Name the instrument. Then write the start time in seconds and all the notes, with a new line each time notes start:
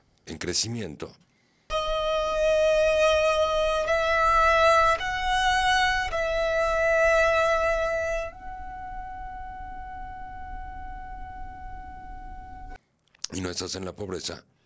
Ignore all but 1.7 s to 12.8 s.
violin
1.70 D#5
3.87 E5
4.99 F#5
6.11 E5
8.32 F#5